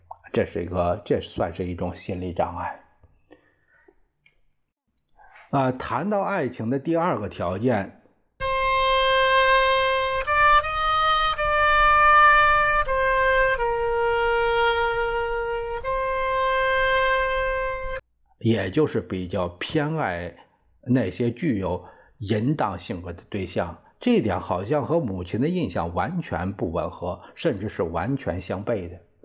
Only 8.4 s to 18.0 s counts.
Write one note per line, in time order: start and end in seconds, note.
8.40 10.24 C5
10.26 10.62 D5
10.62 11.36 D#5
11.37 12.85 D5
12.86 13.58 C5
13.58 15.80 A#4
15.83 18.00 C5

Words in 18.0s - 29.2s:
也就是比较偏爱那些具有淫荡性格的对象，这一点好像和母亲的印象完全不吻合，甚至是完全相悖的。